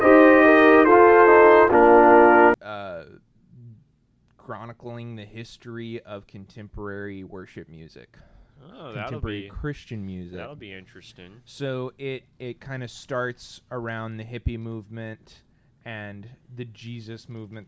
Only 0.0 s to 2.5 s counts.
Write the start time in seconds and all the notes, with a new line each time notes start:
0.00 D#4 G4 C5 D#5
0.45 A#4
0.84 F4 A4 C5
1.26 D#4
1.68 A#3 D4 F4 A#4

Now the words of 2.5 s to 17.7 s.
uh, chronicling the history of contemporary worship music, Oh, that'll contemporary be Christian music. that'll be interesting. So it it kind of starts around the hippie movement and the Jesus movement